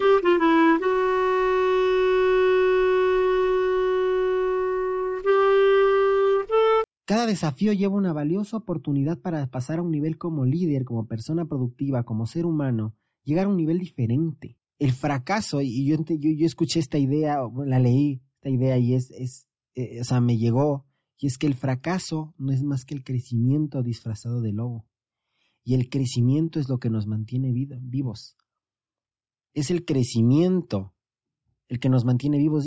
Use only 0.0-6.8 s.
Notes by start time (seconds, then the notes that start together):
0.00 G4
0.22 F4
0.38 E4
0.79 F#4
5.23 G4
6.49 A4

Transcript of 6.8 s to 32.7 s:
Cada desafío lleva una valiosa oportunidad para pasar a un nivel como líder, como persona productiva, como ser humano, llegar a un nivel diferente. El fracaso, y yo, yo, escuché esta idea, la leí, esta idea, y es, eh, o sea, me llegó, y es que el fracaso no es más que el crecimiento disfrazado de lobo. Y el crecimiento es lo que nos mantiene vivos. Es el crecimiento el que nos mantiene vivos.